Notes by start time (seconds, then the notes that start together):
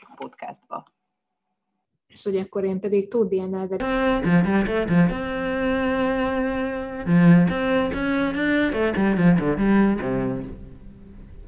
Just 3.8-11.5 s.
3.80 C4
4.24 F3
4.44 G3
4.66 A3
4.88 F3
5.09 C4
7.06 F3
7.49 C4
7.93 C#4
8.34 D4
8.72 A3
8.96 G3
9.17 F3
9.39 D3
9.57 G3
10.01 C3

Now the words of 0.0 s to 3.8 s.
podcastba. És hogy akkor én pedig ilyen